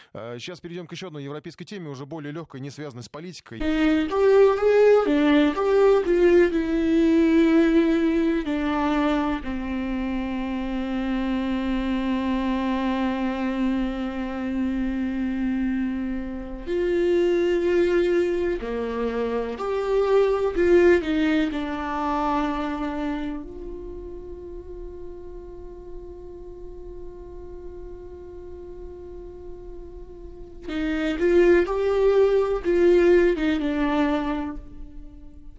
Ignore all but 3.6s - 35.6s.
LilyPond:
\new Staff \with { instrumentName = "viola" } { \time 4/4 \tempo 4 = 62 dis'8 g'8 gis'8 d'8 g'8 f'8 e'4~ | e'4 d'4 c'2~ | c'1~ | c'4. f'2 ais8~ |
ais8 g'4 f'8 dis'8 d'4.~ | d'8 f'2.~ f'8~ | f'1 | dis'8 f'8 g'4 f'8. dis'16 d'4 | }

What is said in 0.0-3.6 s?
Сейчас перейдем к еще одной европейской теме, уже более легкой, не связанной с политикой.